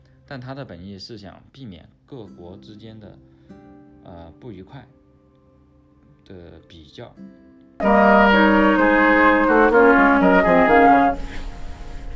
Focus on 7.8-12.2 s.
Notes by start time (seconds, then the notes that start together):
7.80 G3 A#3 A#4 D#5
8.32 D#4 C#5
8.76 G#3 G#4 C5
9.47 A3 F#4
9.70 A#3 C#4 F4 C#5
9.97 G#3
10.20 F#3 A#4 D#5
10.43 F3 C4 G#4
10.66 D#3 C#4 F5
10.90 C#3